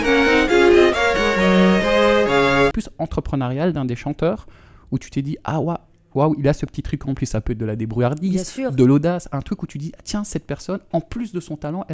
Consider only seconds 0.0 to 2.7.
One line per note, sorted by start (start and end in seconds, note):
0.00 0.25 A#3
0.00 0.26 C#4
0.00 0.44 A#4
0.00 0.48 F#5
0.25 0.47 C4
0.25 0.48 D#4
0.48 0.72 C#4
0.48 0.93 F4
0.48 0.92 G#4
0.48 0.70 F5
0.74 0.92 C4
0.74 0.94 D#5
0.92 1.14 A#3
0.92 1.83 A#4
0.92 1.81 C#5
0.92 1.14 F5
1.14 1.36 G#3
1.14 1.36 F#5
1.36 1.80 F#3
1.36 2.28 D#5
1.81 2.26 G#3
1.81 2.71 G#4
1.81 2.25 C5
2.25 2.71 C#3
2.25 2.69 C#5
2.25 2.71 F5